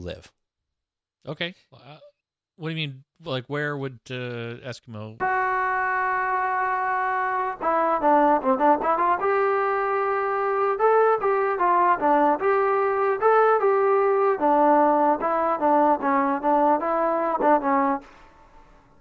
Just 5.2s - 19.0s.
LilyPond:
\new Staff \with { instrumentName = "trombone" } { \time 4/4 \tempo 4 = 150 fis'1~ | fis'2 e'4 d'4 | c'8 d'8 e'8 f'8 g'2~ | g'2 a'4 g'4 |
f'4 d'4 g'2 | a'4 g'2 d'4~ | d'4 e'4 d'4 cis'4 | d'4 e'4. d'8 cis'4 | }